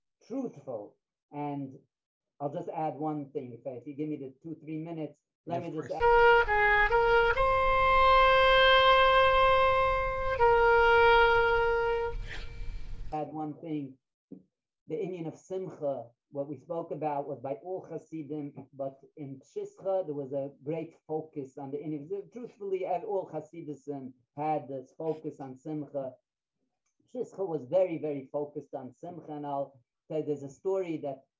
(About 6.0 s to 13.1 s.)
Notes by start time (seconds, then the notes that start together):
6.00 A#4
6.47 G#4
6.90 A#4
7.35 C5
10.38 A#4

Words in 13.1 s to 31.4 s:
add one thing. The Indian of Simcha what we spoke about was by all Hasidim, but in Chischa there was a great focus on the individual. Truthfully, all Hasidim had this focus on Simcha. Chischa was very, very focused on Simcha, and I'll tell you, there's a story that